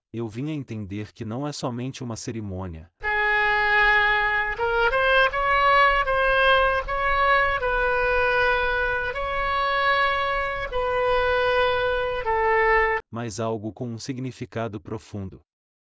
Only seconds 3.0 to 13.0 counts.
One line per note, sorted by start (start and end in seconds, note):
3.03 4.57 G#4
4.58 4.91 A#4
4.91 5.29 C5
5.31 6.05 C#5
6.05 6.82 C5
6.87 7.60 C#5
7.60 9.14 B4
9.14 10.67 C#5
10.71 12.24 B4
12.24 13.00 A4